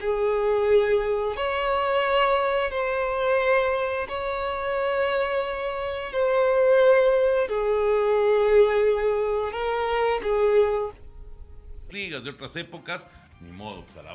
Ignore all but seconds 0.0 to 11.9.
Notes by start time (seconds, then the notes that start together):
0.00 G#4
1.36 C#5
2.71 C5
4.08 C#5
6.12 C5
7.48 G#4
9.52 A#4
10.22 G#4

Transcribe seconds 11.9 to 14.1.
ligas de otras épocas, ni modo, pues a la